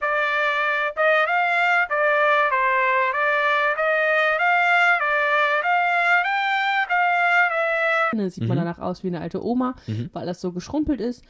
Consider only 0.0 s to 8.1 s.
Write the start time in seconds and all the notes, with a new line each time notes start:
0.01 D5
0.96 D#5
1.26 F5
1.89 D5
2.51 C5
3.12 D5
3.76 D#5
4.38 F5
5.00 D5
5.62 F5
6.24 G5
6.89 F5
7.50 E5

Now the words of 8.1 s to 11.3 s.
Ne? Sieht man Mhm. danach aus wie eine alte Oma, Mhm. weil alles so geschrumpelt ist.